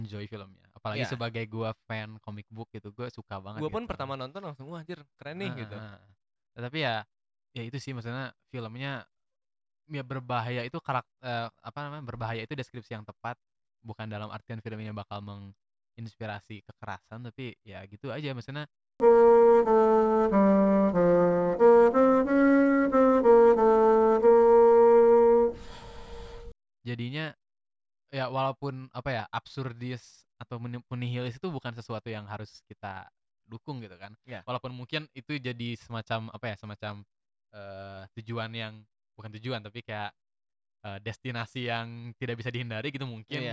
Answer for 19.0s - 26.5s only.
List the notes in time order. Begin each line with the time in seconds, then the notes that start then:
19.00 A#3
19.64 A3
20.30 G3
20.92 F3
21.58 A#3
21.92 C4
22.24 C#4
22.91 C4
23.22 A#3
23.55 A3
24.21 A#3